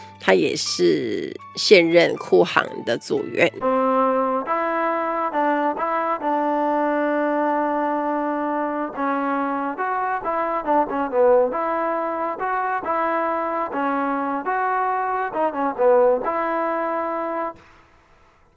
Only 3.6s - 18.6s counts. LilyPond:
\new Staff \with { instrumentName = "trombone" } { \time 4/4 \tempo 4 = 138 c'2 e'2 | d'4 e'4 d'2~ | d'1~ | d'16 cis'2 fis'4 e'8.~ |
e'16 d'8 cis'8 b4 e'4.~ e'16~ | e'16 fis'4 e'2 cis'8.~ | cis'4 fis'2 dis'8 cis'8 | b4 e'2. | }